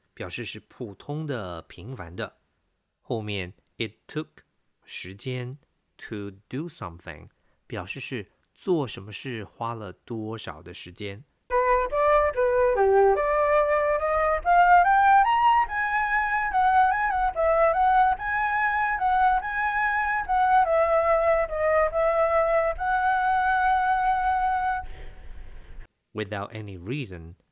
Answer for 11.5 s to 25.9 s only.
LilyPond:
\new Staff \with { instrumentName = "flute" } { \time 4/4 \tempo 4 = 144 b'4 d''4 b'4 g'4 | d''2 dis''4 f''4 | g''4 ais''4 gis''2 | fis''4 gis''8 fis''8 e''4 fis''4 |
gis''2 fis''4 gis''4~ | gis''4 fis''4 e''2 | dis''4 e''2 fis''4~ | fis''1 | }